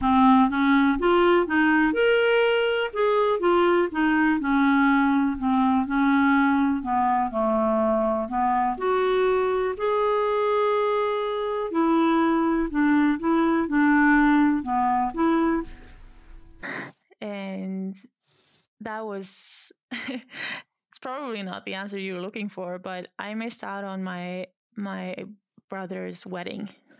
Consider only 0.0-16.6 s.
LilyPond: \new Staff \with { instrumentName = "clarinet" } { \time 4/4 \tempo 4 = 123 c'4 cis'4 f'4 dis'4 | ais'2 gis'4 f'4 | dis'4 cis'2 c'4 | cis'2 b4 a4~ |
a4 b4 fis'2 | gis'1 | e'2 d'4 e'4 | d'2 b4 e'4 | }